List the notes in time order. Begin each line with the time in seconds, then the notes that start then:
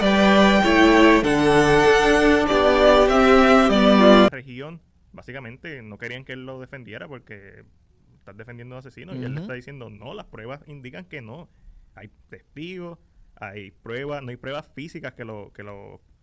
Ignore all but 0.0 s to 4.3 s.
0.00 G3 B4 D5 G5
0.63 A3 E4 C#5
1.22 D3 D4 A4 F#5
1.85 D4
2.47 B3 G4 D5
3.08 C4 E5
3.69 G3 B3 D5
3.99 F4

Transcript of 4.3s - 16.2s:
región básicamente no querían que él lo defendiera porque está defendiendo a un asesino y él le está diciendo no las pruebas indican que no hay testigos hay pruebas no hay pruebas físicas que lo que lo